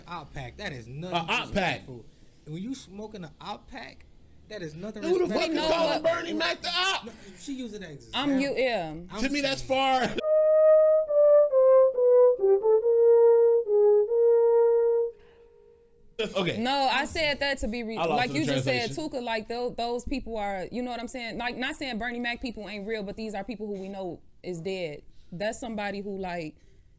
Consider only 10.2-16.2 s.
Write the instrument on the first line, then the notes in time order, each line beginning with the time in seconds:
horn
10.20 D#5
11.07 D5
11.50 C5
11.94 B4
12.39 G4
12.61 A4
12.82 A#4
13.66 G#4
14.07 A#4